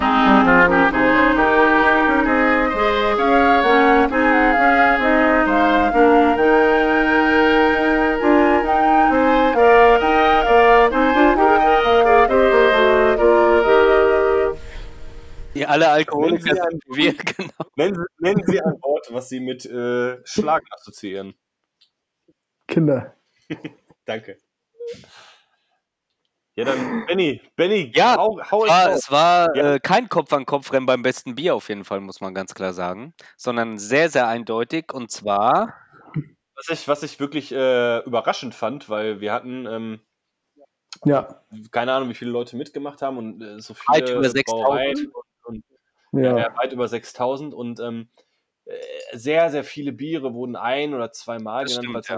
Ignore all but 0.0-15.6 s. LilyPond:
<<
  \new Staff \with { instrumentName = "flute" } { \time 4/4 \tempo 4 = 132 gis'4. ais'8 c''4 ais'4~ | ais'4 dis''2 f''4 | fis''4 gis''8 fis''8 f''4 dis''4 | f''2 g''2~ |
g''2 gis''4 g''4 | gis''4 f''4 g''4 f''4 | gis''4 g''4 f''4 dis''4~ | dis''4 d''4 dis''2 | }
  \new Staff \with { instrumentName = "oboe" } { \time 4/4 dis'4 f'8 g'8 gis'4 g'4~ | g'4 gis'4 c''4 cis''4~ | cis''4 gis'2. | c''4 ais'2.~ |
ais'1 | c''4 d''4 dis''4 d''4 | c''4 ais'8 dis''4 d''8 c''4~ | c''4 ais'2. | }
  \new Staff \with { instrumentName = "clarinet" } { \time 4/4 c'4. cis'8 dis'2~ | dis'2 gis'2 | cis'4 dis'4 cis'4 dis'4~ | dis'4 d'4 dis'2~ |
dis'2 f'4 dis'4~ | dis'4 ais'2. | dis'8 f'8 g'16 gis'16 ais'4 gis'8 g'4 | fis'4 f'4 g'2 | }
  \new Staff \with { instrumentName = "bassoon" } { \time 4/4 gis8 g8 f4 c8 cis8 dis4 | dis'8 cis'8 c'4 gis4 cis'4 | ais4 c'4 cis'4 c'4 | gis4 ais4 dis2~ |
dis4 dis'4 d'4 dis'4 | c'4 ais4 dis'4 ais4 | c'8 d'8 dis'4 ais4 c'8 ais8 | a4 ais4 dis2 | }
>>